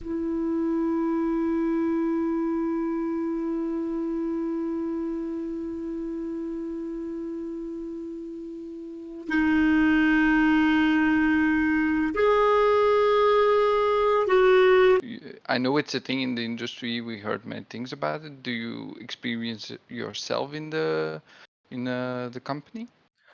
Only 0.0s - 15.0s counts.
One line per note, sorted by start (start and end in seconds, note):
0.01 9.28 E4
9.28 12.14 D#4
12.14 14.27 G#4
14.27 14.98 F#4